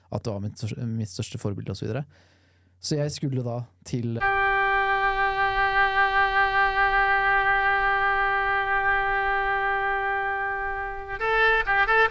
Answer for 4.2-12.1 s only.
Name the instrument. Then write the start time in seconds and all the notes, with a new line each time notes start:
oboe
4.20 G4
11.19 A4
11.66 G4
11.86 A4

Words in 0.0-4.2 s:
at det var mitt, mitt største forbilde osv. Så, videre. så jeg skulle da til